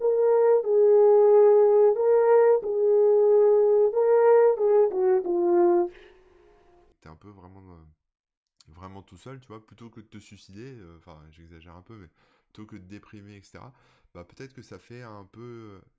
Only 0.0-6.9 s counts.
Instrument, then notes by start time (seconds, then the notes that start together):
horn
0.00 A#4
0.63 G#4
1.95 A#4
2.63 G#4
3.93 A#4
4.57 G#4
4.90 F#4
5.24 F4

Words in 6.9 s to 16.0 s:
que t'es un peu vraiment, euh, vraiment tout seul, tu vois, plutôt que de te suicider, enfin, j'exagère un peu, mais plutôt que de déprimer, etc., bah peut-être que ça fait un peu